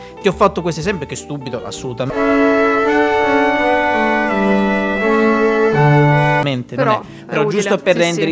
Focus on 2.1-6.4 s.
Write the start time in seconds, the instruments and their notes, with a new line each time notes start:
2.10 double bass C#4, trombone E4, viola A4, trumpet E5
2.83 trombone D4, double bass D4, trumpet F#5
3.22 double bass C#4
3.58 double bass B3, viola B4
3.93 double bass A3
4.28 double bass G3, trumpet E5
5.00 double bass A3, trombone C#4, viola A4
5.72 double bass D3, trombone D4, trumpet F#5
6.11 viola B4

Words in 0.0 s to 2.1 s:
Ti ho fatto questo esempio che è stupido assolutamente